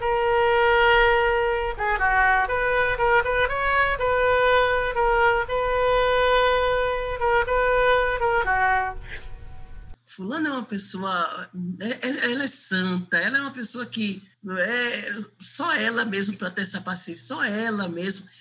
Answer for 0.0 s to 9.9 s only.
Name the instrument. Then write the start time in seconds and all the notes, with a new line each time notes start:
oboe
0.00 A#4
1.77 G#4
1.98 F#4
2.48 B4
2.98 A#4
3.24 B4
3.48 C#5
3.98 B4
4.95 A#4
5.48 B4
7.19 A#4
7.47 B4
8.20 A#4
8.45 F#4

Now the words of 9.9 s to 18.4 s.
Fulana é uma pessoa, é, é, ela é santa, ela é uma pessoa que não é? Só ela mesmo para ter essa paciência, só ela mesmo.